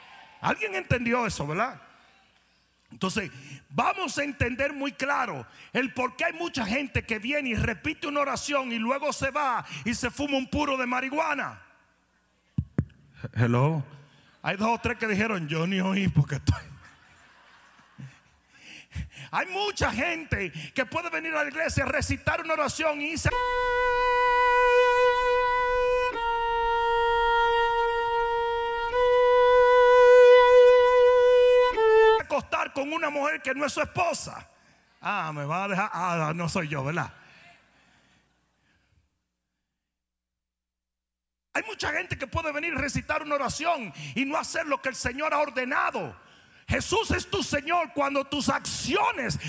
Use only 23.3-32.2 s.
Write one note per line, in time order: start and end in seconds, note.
23.31 26.12 B4
26.13 28.92 A#4
28.92 31.73 B4
31.75 32.20 A4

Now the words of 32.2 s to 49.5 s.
a acostar con una mujer que no es su esposa. Ah, me va a dejar. Ah, no soy yo, ¿verdad? Hay mucha gente que puede venir a recitar una oración y no hacer lo que el Señor ha ordenado. Jesús es tu Señor cuando tus acciones